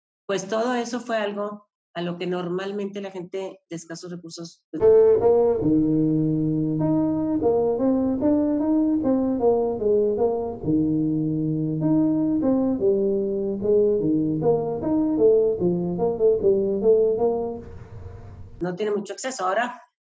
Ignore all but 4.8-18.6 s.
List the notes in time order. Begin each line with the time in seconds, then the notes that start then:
4.80 A3
5.20 A#3
5.61 D#3
6.79 D#4
7.42 A#3
7.78 C4
8.21 D4
8.59 D#4
9.03 C4
9.39 A#3
9.79 G#3
10.17 A#3
10.63 D#3
11.80 D#4
12.42 C4
12.79 G3
13.62 G#3
14.00 D#3
14.41 A#3
14.81 D#4
15.17 A3
15.60 F3
15.98 A#3
16.18 A3
16.42 G3
16.81 A3
17.18 A#3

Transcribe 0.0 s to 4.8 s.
pues todo eso fue algo a lo que normalmente la gente de escasos recursos pues